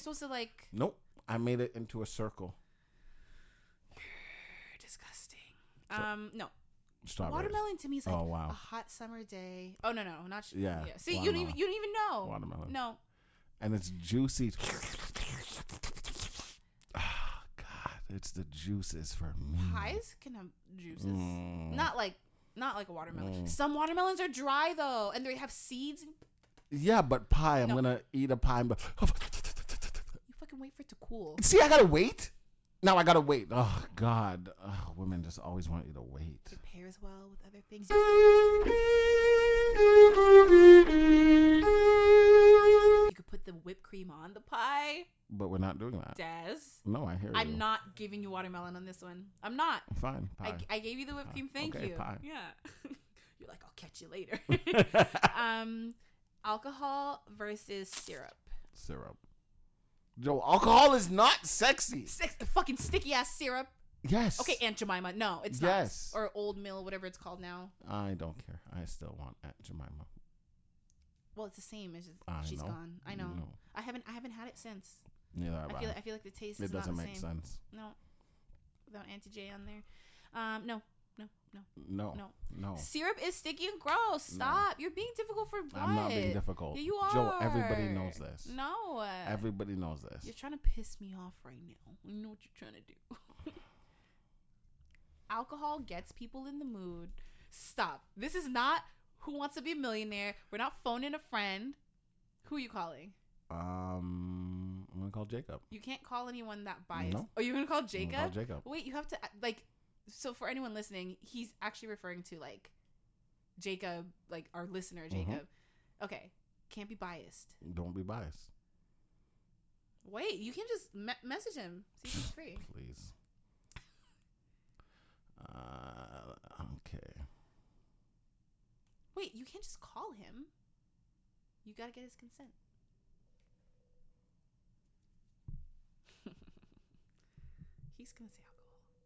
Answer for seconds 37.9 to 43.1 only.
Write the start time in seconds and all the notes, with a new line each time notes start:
37.90 G#4
38.67 A#4
39.75 G#4
40.15 G4
40.48 F4
40.87 D#4
41.61 G#4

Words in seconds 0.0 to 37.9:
supposed to like. Nope, I made it into a circle. You're disgusting. Um, no. Strawberries. Watermelon to me is like Oh, wow. a hot summer day. Oh no no not sh- Yeah, See you don't even you don't even know. Watermelon. No. and it's juicy. Ah, God, it's the juices for me. Pies can have juices. Mm. Not like not like a watermelon. Some watermelons are dry though, and they have seeds. Yeah, but pie. I'm No. gonna eat a pie. But you fucking wait for it to cool. See, I gotta wait. Now I gotta wait. Oh God, Ugh, women just always want you to wait. It pairs well with other things.